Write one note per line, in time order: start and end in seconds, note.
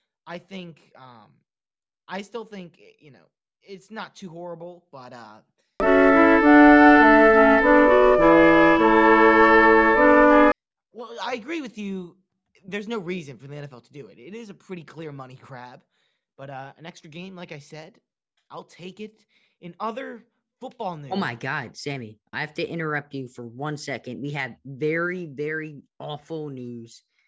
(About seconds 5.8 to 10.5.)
5.80 6.39 C#4
5.80 6.12 F#4
5.80 8.16 A4
5.80 6.39 E5
6.13 6.42 E4
6.41 7.00 D4
6.41 7.30 D4
6.41 7.02 F#5
7.00 7.58 A3
7.00 7.61 E5
7.31 7.60 C#4
7.61 8.17 B3
7.61 7.87 D4
7.61 8.78 D5
7.87 8.17 F#4
8.17 8.76 E3
8.17 9.95 E4
8.17 8.79 G#4
8.78 9.94 A3
8.78 10.27 A4
8.78 9.95 C#5
9.94 10.52 B3
9.94 10.52 D4
9.94 10.52 D5
10.29 10.52 G#4